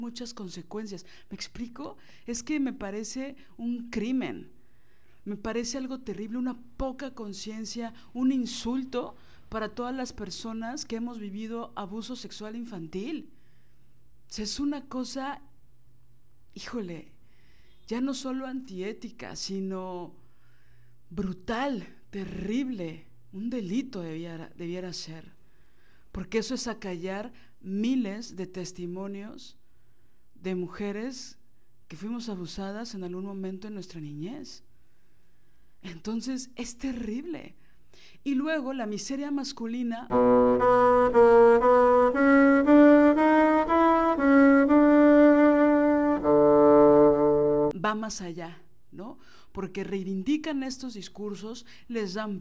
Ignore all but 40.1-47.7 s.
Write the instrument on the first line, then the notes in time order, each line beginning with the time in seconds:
bassoon
40.10 B2
40.58 B3
41.13 A#3
41.60 B3
42.13 C#4
42.64 D4
43.15 D#4
43.67 E4
44.17 C#4
44.67 D4
46.22 D3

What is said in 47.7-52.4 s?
va más allá. ¿no? Porque reivindican estos discursos, les dan